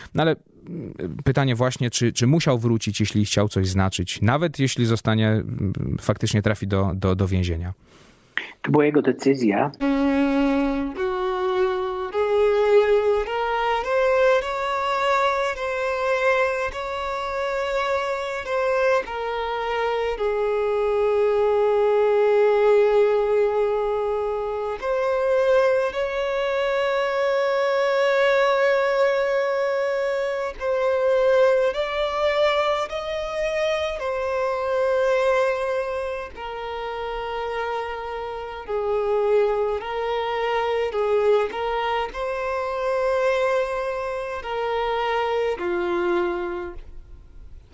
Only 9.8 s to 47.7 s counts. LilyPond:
\new Staff \with { instrumentName = "violin" } { \time 4/4 \tempo 4 = 52 cis'4 fis'4 gis'4 ais'8 c''8 | cis''4 c''4 cis''4. c''8 | ais'4 gis'2.~ | gis'4 c''4 cis''2~ |
cis''2 c''4 d''4 | dis''4 c''2 ais'4~ | ais'4 gis'4 ais'4 gis'8 ais'8 | c''2 ais'4 f'4 | }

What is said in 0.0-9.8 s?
no ale mm, pytanie właśnie, czy, czy musiał wrócić, jeśli chciał coś znaczyć, nawet jeśli zostanie, mm, faktycznie trafi do, do, do więzienia. To była jego decyzja.